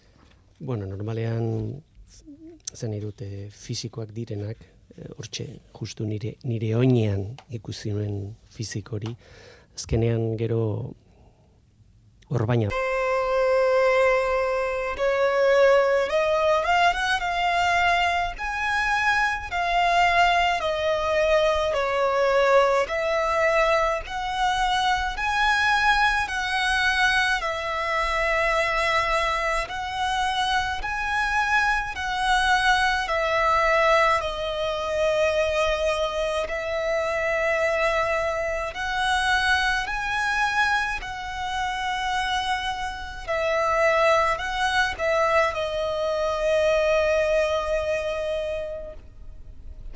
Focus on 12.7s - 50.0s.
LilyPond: \new Staff \with { instrumentName = "violin" } { \time 4/4 \tempo 4 = 53 c''2 cis''4 dis''8 f''16 fis''16 | f''4 gis''4 f''4 dis''4 | cis''4 e''4 fis''4 gis''4 | fis''4 e''2 fis''4 |
gis''4 fis''4 e''4 dis''4~ | dis''4 e''2 fis''4 | gis''4 fis''2 e''4 | fis''8 e''8 dis''2. | }